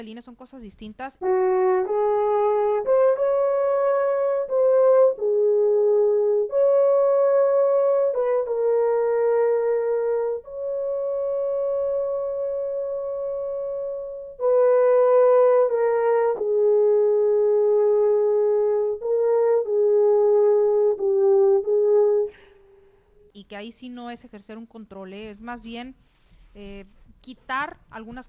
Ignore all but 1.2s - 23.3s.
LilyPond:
\new Staff \with { instrumentName = "horn" } { \time 4/4 \tempo 4 = 91 fis'4 gis'4. c''8 cis''4~ | cis''4 c''4 gis'2 | cis''2~ cis''8 b'8 ais'4~ | ais'2 cis''2~ |
cis''1 | b'2 ais'4 gis'4~ | gis'2. ais'4 | gis'2 g'4 gis'4 | }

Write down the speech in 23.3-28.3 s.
y que ahí sí no es ejercer un control, ¿eh? es más bien eh, quitar algunas